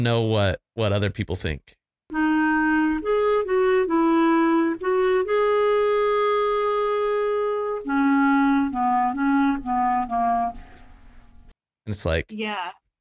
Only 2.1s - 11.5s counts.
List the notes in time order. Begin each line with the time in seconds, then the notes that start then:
2.10 D#4
3.01 G#4
3.44 F#4
3.86 E4
4.80 F#4
5.24 G#4
7.84 C#4
8.70 B3
9.13 C#4
9.63 B3
10.07 A#3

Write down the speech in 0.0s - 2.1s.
know what what other people think.